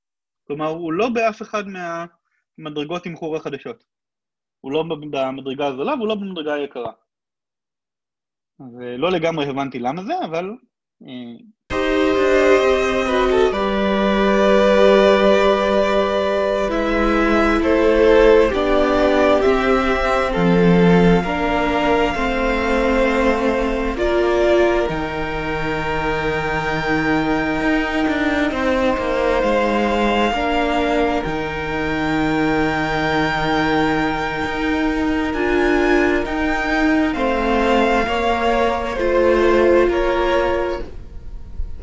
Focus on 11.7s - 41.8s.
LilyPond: <<
  \new Staff \with { instrumentName = "violin" } { \time 4/4 \tempo 4 = 66 dis''2 d''2~ | d''4. e''4 c''4 d''8~ | d''8 e''4 f''2~ f''8~ | f''4. d''4 g''4.~ |
g''2.~ g''8 f''8~ | f''4. g''2~ g''8~ | g''2 gis''4 g''4 | f''2 c''4 cis''4 | }
  \new Staff \with { instrumentName = "violin" } { \time 4/4 c''4. b'16 a'16 b'2~ | b'2~ b'8 a'4 g'8~ | g'4. a'4 ais'4 c''8~ | c''4. ais'2~ ais'8~ |
ais'2~ ais'8 c''4.~ | c''8 ais'2.~ ais'8~ | ais'1 | c''4 cis''4 c''4 ais'4 | }
  \new Staff \with { instrumentName = "viola" } { \time 4/4 g'4. fis'8 g'2~ | g'4. e'2 d'8~ | d'8 c'2 d'4 c'8~ | c'4. f'4 dis'4.~ |
dis'1~ | dis'8 d'4 dis'2~ dis'8~ | dis'2 f'4 dis'4 | c'4 ais4 f'2 | }
  \new Staff \with { instrumentName = "cello" } { \time 4/4 dis'8 d'8 c'4 g2~ | g4. gis4 a4 b8~ | b8 c'4 f4 ais4 a8~ | a4. ais4 dis4.~ |
dis4. dis'8 d'8 c'8 ais8 gis8~ | gis8 ais4 dis2~ dis8~ | dis4 dis'4 d'4 dis'4 | a4 ais4 a4 ais4 | }
>>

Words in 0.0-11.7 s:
כלומר, הוא לא באף אחד מהמדרגות תמחור החדשות. הוא לא במדרגה הזולה והוא לא במדרגה היקרה. אז אה, לא לגמרי הבנתי למה זה, אבל אה,